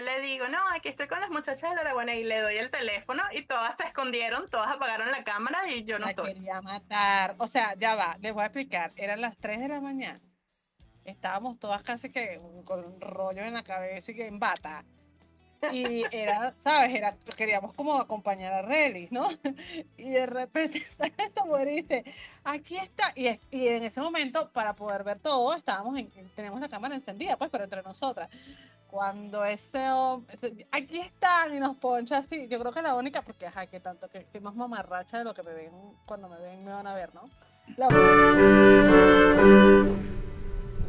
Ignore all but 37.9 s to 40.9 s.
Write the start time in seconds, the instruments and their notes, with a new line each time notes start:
37.90 double bass F#3, cello D4, clarinet A4, oboe D5
38.35 double bass G3, clarinet G4, oboe B4
38.86 double bass F#3, clarinet A4, oboe C5
39.36 double bass G3, clarinet G4, oboe B4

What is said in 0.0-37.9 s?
le digo, no, aquí estoy con las muchachas de la Araguana y le doy el teléfono y todas se escondieron, todas apagaron la cámara y yo no La estoy. quería matar. O sea, ya va, les voy a explicar. Eran las 3 de la mañana. Estábamos todas casi que con un rollo en la cabeza y que en bata. Y era, ¿sabes? Era, queríamos como acompañar a Relis, ¿no? Y de repente sale esta mujer y aquí está. Y, y en ese momento, para poder ver todo, estábamos en, tenemos la cámara encendida, pues, pero entre nosotras. Cuando ese hombre, aquí están y nos poncha así, yo creo que la única, porque ajá, que tanto que, que más mamarracha de lo que me ven, cuando me ven me van a ver, ¿no? La